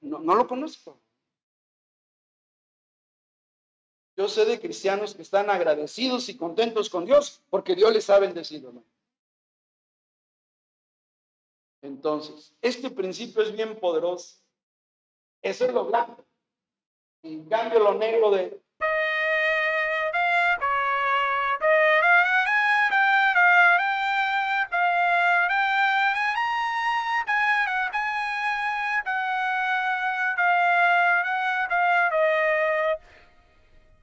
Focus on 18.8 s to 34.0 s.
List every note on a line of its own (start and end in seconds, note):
18.80 20.12 D#5
20.12 20.57 F5
20.60 21.60 C#5
21.60 22.02 D#5
22.02 22.24 F5
22.24 22.45 F#5
22.45 22.90 G#5
22.91 23.34 G5
23.34 23.78 F5
23.78 24.67 G5
24.71 25.49 F5
25.49 26.14 G5
26.14 26.35 G#5
26.35 27.24 A#5
27.26 27.67 G#5
27.67 27.89 F#5
27.92 29.03 G#5
29.05 30.36 F#5
30.36 31.23 F5
31.23 31.68 F#5
31.69 32.10 F5
32.10 32.99 D#5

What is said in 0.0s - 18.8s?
No, no lo conozco. Yo sé de cristianos que están agradecidos y contentos con Dios porque Dios les ha bendecido. hermano. Entonces, este principio es bien poderoso. Eso es lo blanco. En cambio, lo negro de,